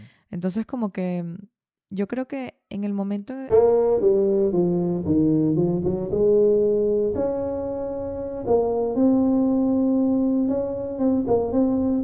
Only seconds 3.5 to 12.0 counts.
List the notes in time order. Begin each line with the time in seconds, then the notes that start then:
3.50 A#3
4.00 G3
4.52 F3
5.05 D#3
5.55 F3
5.84 F#3
6.10 G#3
7.15 C#4
8.46 A#3
8.95 C4
10.48 C#4
10.99 C4
11.27 A#3
11.51 C4